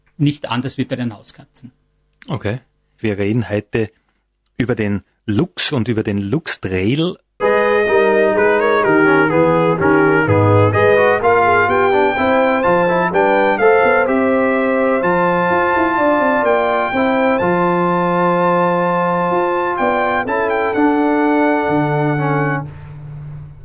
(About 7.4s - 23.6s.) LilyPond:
<<
  \new Staff \with { instrumentName = "trumpet" } { \time 4/4 \tempo 4 = 126 dis''2 b'8 cis''8 ais'4 | gis'4 ais'4 gis'4 dis''4 | f''4 g''2 a''4 | g''4 f''4 e''2 |
a''2. g''4~ | g''4 a''2.~ | a''2 g''4 a''8 g''8 | fis''1 | }
  \new Staff \with { instrumentName = "horn" } { \time 4/4 b'4 ais'4 gis'8 ais'8 g'4 | gis'4 g'4 dis'4 b'4 | ais'8 gis'8 g'4 c''2 | b'4 c''2.~ |
c''2 d''2 | c''1~ | c''2 d''4 a'4~ | a'1 | }
  \new Staff \with { instrumentName = "trombone" } { \time 4/4 gis'4 dis'2~ dis'8 cis'8 | b4 cis'4 b4 gis'8 fis'8 | f'4. d'8 e'4 f'8 e'8 | d'4 a'4 g'2 |
f'1 | e'4 f'2.~ | f'2. e'4 | d'2. cis'4 | }
  \new Staff \with { instrumentName = "tuba" } { \time 4/4 gis4 g4 gis4 dis4 | e4 dis4 gis,4 gis4 | ais4 b4 c'4 f4 | g4 a8 b8 c'2 |
f4 f'8 e'8 d'8 c'8 ais4 | c'4 f2.~ | f4 f'4 b4 cis'4 | d'2 d2 | }
>>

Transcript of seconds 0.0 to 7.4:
nicht anders wie bei den Hauskatzen. Okay. Wir reden heute über den Lux und über den Lux Trail